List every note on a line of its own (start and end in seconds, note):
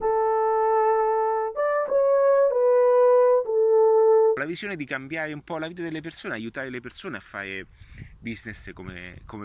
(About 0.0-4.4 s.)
0.01 1.55 A4
1.55 1.87 D5
1.88 2.50 C#5
2.50 3.44 B4
3.45 4.37 A4